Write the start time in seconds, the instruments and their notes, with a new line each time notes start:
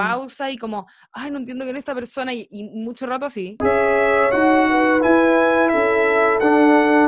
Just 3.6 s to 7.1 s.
3.60 tuba C#4, trombone G#4, horn C#5, trumpet E5
4.31 tuba D#4, trombone F#4, trumpet F#5
4.69 horn B4
5.01 trombone E4, tuba E4, trumpet G#5
5.68 tuba C#4, horn A4, trumpet E5
6.40 tuba D4, trombone D4, trumpet F#5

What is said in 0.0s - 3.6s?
pausa y como, ay, no entiendo quién es esta persona, y, y mucho rato así,